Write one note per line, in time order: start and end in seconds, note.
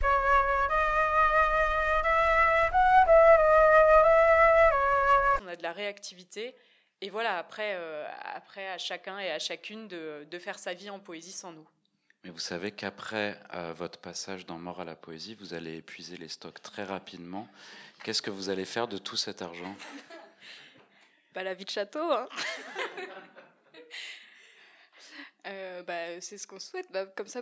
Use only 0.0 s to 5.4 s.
0.02 0.68 C#5
0.68 2.03 D#5
2.03 2.70 E5
2.72 3.05 F#5
3.06 3.37 E5
3.37 4.03 D#5
4.03 4.70 E5
4.70 5.37 C#5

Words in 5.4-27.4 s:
on a de la réactivité. Et voilà, après, euh, après à chacun et à chacune de, faire sa vie en poésie sans nous. Mais vous savez qu'après votre passage dans Mort à la poésie, vous allez épuiser les stocks très rapidement. Qu'est-ce que vous allez faire de tout cet argent? Bah, la vie de château, hein. Euh, bah, c'est ce qu'on souhaite. Bah, comme ça,